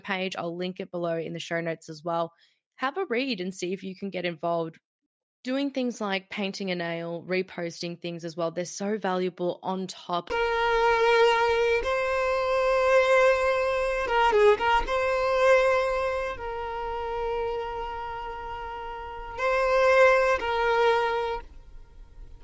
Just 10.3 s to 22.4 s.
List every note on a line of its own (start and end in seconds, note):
10.30 11.81 A#4
11.83 14.07 C5
14.07 14.32 A#4
14.32 14.57 G#4
14.58 14.83 A#4
14.87 16.36 C5
16.36 19.38 A#4
19.38 20.39 C5
20.39 21.40 A#4